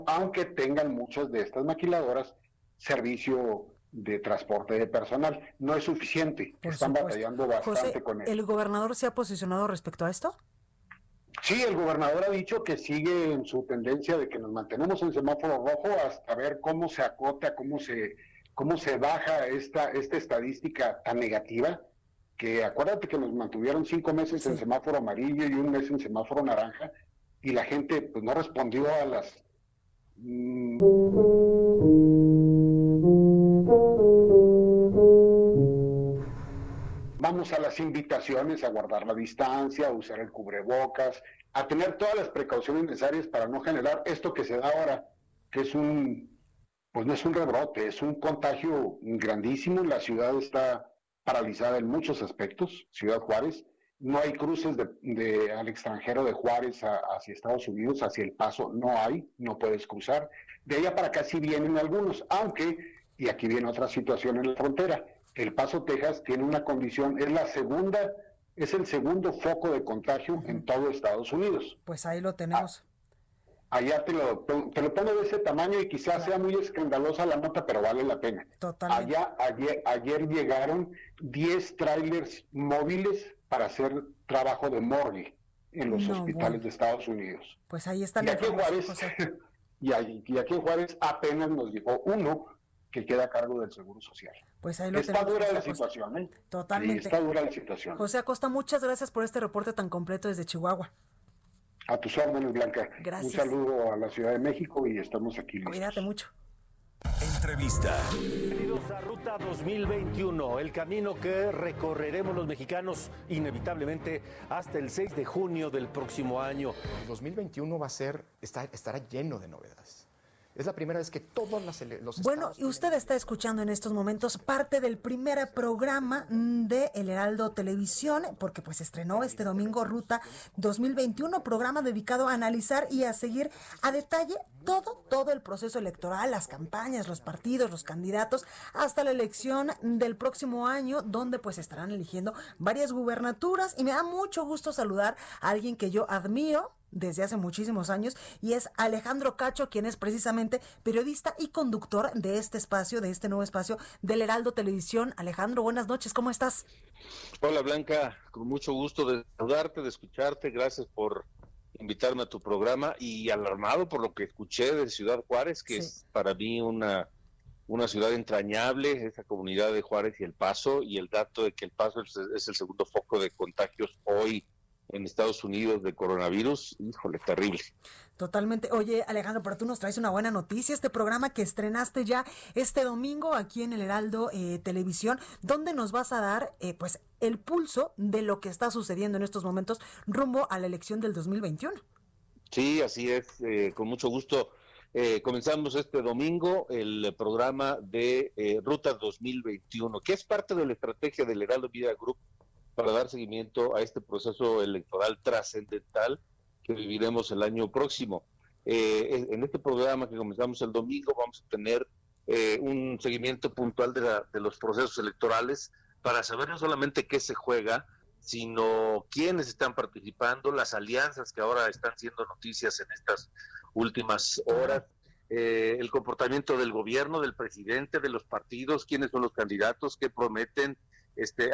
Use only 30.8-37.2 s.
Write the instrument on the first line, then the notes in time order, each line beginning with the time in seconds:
tuba
30.80 G3
31.15 G#3
31.80 D#3
33.02 F3
33.68 A#3
33.97 G#3
34.28 G3
34.95 G#3
35.54 C#3